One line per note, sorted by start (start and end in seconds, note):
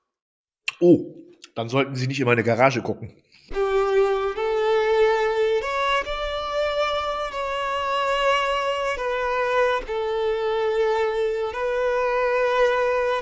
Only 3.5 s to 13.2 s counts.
3.53 4.35 G4
4.35 5.61 A4
5.61 6.04 C#5
6.05 7.31 D5
7.31 8.97 C#5
8.97 9.81 B4
9.87 11.53 A4
11.53 13.21 B4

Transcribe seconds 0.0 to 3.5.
Oh, dann sollten Sie nicht in meine Garage gucken.